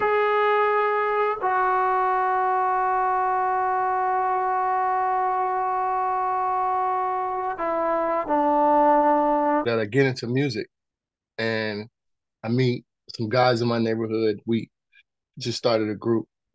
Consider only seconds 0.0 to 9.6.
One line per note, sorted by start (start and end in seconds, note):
0.00 1.38 G#4
1.41 7.58 F#4
7.58 8.27 E4
8.27 9.65 D4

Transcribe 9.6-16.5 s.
that, I get into music, and I meet some guys in my neighborhood. We just started a group